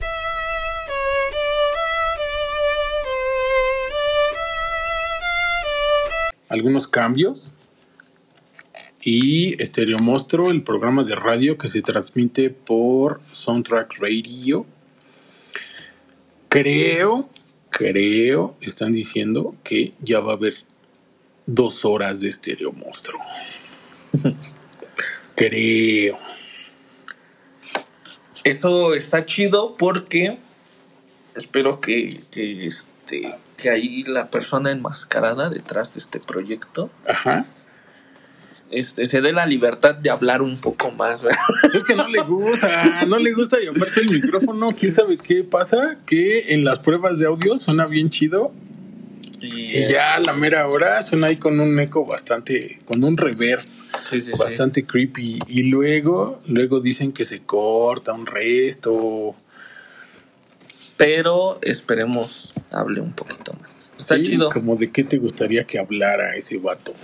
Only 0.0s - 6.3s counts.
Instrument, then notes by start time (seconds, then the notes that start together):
violin
0.01 E5
0.88 C#5
1.32 D5
1.75 E5
2.17 D5
3.04 C5
3.90 D5
4.34 E5
5.21 F5
5.63 D5
6.09 E5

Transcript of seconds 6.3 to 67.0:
algunos cambios y Stereo Monstruo, el programa de radio que se transmite por Soundtrack Radio. Creo, creo, están diciendo que ya va a haber dos horas de Stereo Monstruo. creo. Eso está chido porque espero que, que, este, que ahí la persona enmascarada detrás de este proyecto Ajá. este, se dé la libertad de hablar un poco más. ¿verdad? Es que no le gusta, no le gusta y aparte el micrófono, quién sabe qué pasa, que en las pruebas de audio suena bien chido Y, ya a la mera hora suena ahí con un eco bastante, con un reverb sí, sí, sí. bastante creepy y luego, luego dicen que se corta un resto. Pero esperemos hable un poquito más. Está Sí, chido Como de qué te gustaría que hablara ese vato.